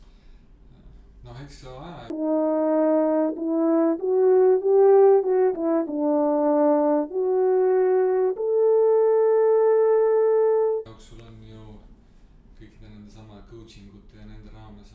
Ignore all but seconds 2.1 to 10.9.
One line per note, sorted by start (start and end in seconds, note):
2.10 3.35 D#4
3.36 3.98 E4
3.99 4.61 F#4
4.61 5.22 G4
5.22 5.53 F#4
5.54 5.85 E4
5.87 7.10 D4
7.10 8.35 F#4
8.36 10.86 A4